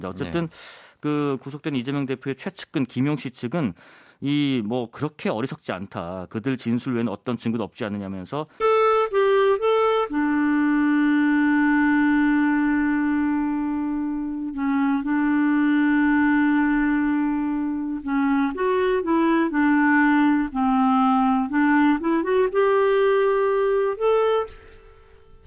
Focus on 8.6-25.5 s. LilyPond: \new Staff \with { instrumentName = "clarinet" } { \time 4/4 \tempo 4 = 121 a'4 g'4 a'4 d'4~ | d'1~ | d'1 | cis'4 d'2.~ |
d'2. cis'4 | fis'4 e'4 d'2 | c'2 d'4 e'8 fis'8 | g'2. a'4 | }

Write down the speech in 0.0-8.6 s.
어쨌든 네. 그 구속된 이재명 대표의 최측근 김용 씨 측은 이 뭐 그렇게 어리석지 않다. 그들 진술 외에는 어떤 증거도 없지 않느냐면서